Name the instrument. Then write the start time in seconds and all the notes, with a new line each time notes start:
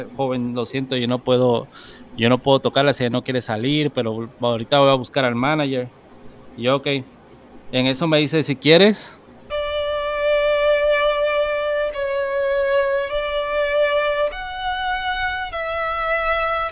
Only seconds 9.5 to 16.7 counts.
violin
9.50 D5
11.94 C#5
13.09 D5
14.31 F#5
15.51 E5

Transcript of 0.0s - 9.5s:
joven, lo siento, yo no puedo, yo no puedo tocarla si no quiere salir, pero ahorita voy a buscar al manager. Y yo, ok. En eso me dice, si quieres,